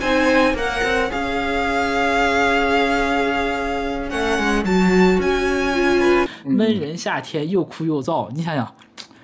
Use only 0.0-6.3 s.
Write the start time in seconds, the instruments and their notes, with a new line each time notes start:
0.00 cello C4, viola D#4, violin C5 G#5
0.53 cello A#3, viola A#4, violin C#5 F#5
0.83 cello C4
1.09 cello C#4, viola G#4, violin F5
4.08 cello A3, viola C#4, violin F#5
4.38 cello G#3
4.64 cello F#3, viola F#4, violin A5
5.18 cello C#4, violin G#5
5.72 viola F4
6.00 violin B4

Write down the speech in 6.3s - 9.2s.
闷人夏天又哭又燥，你想想，